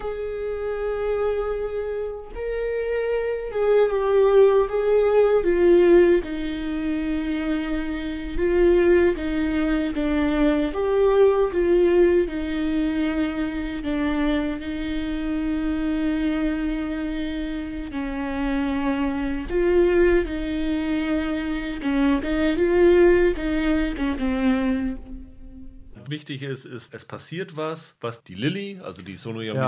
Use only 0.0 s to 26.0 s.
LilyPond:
\new Staff \with { instrumentName = "viola" } { \time 4/4 \tempo 4 = 77 gis'2. ais'4~ | ais'8 gis'8 g'4 gis'4 f'4 | dis'2~ dis'8. f'4 dis'16~ | dis'8. d'4 g'4 f'4 dis'16~ |
dis'4.~ dis'16 d'4 dis'4~ dis'16~ | dis'2. cis'4~ | cis'4 f'4 dis'2 | cis'8 dis'8 f'4 dis'8. cis'16 c'4 | }